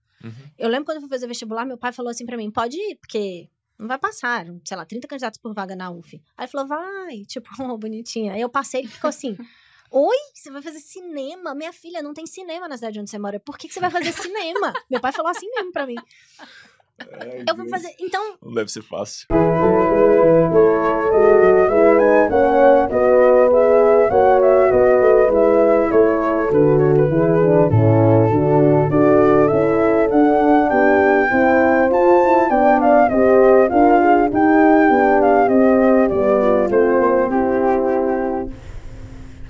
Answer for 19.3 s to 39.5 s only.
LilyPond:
<<
  \new Staff \with { instrumentName = "flute" } { \time 4/4 \tempo 4 = 100 b'2 cis''4 dis''4 | e''8 gis''8 fis''4 dis''4 e''4 | fis''8 e''8 dis''4 e''4 cis''4 | b'8 cis''16 b'4~ b'16 a'2 |
d''4 e''4 fis''4 g''4~ | g''4 a''4 g''8 f''8 dis''4 | f''4 g''4. f''8 dis''4 | d''4 c''4 g'2 | }
  \new Staff \with { instrumentName = "horn" } { \time 4/4 gis'8 a'8 b'4 a'2 | b'4 cis''4 b'2 | cis''4 b'2 a'4~ | a'4 gis'4 e'4 fis'4 |
a'2. g'4 | c''2 d''4 c''4 | ais'8 gis'8 g'2.~ | g'8 f'4. e'2 | }
  \new Staff \with { instrumentName = "horn" } { \time 4/4 e'2. fis'4 | e'8 dis'8 cis'4 fis'4 gis'4 | fis'2 e'2 | fis'4 e'8 d'8 cis'4 d'4 |
fis'4 e'4 d'2 | e'4 f'8 e'8 d'4 g'4 | f'4 dis'4 d'4 c'4 | b4 c'2. | }
  \new Staff \with { instrumentName = "tuba" } { \time 4/4 e8 fis8 gis8 e8 a4 gis8 fis8 | gis4 ais4 b2 | ais4 b8 a8 gis4 a4 | d4 e4 a,4 d4 |
d'4 cis'4 d'4 b4 | c'4 f'4 b4 c'4 | d'4 dis'4 b4 c'4 | g4 a8 ais8 c'2 | }
>>